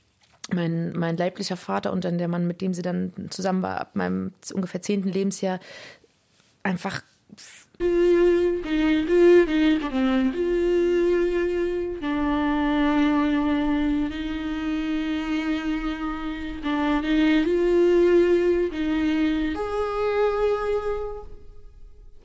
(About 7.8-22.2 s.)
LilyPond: \new Staff \with { instrumentName = "viola" } { \time 4/4 \tempo 4 = 143 f'2 dis'4 f'4 | dis'8. d'16 c'4 f'2~ | f'2 d'2~ | d'2. dis'4~ |
dis'1~ | dis'4 d'4 dis'4 f'4~ | f'2 dis'2 | gis'1 | }